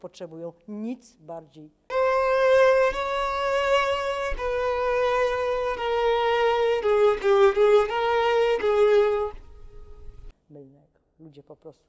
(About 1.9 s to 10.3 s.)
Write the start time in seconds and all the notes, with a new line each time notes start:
1.90 C5
2.93 C#5
4.37 B4
5.76 A#4
6.82 G#4
7.21 G4
7.55 G#4
7.88 A#4
8.60 G#4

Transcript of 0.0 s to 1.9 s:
potrzebują. Nic bardziej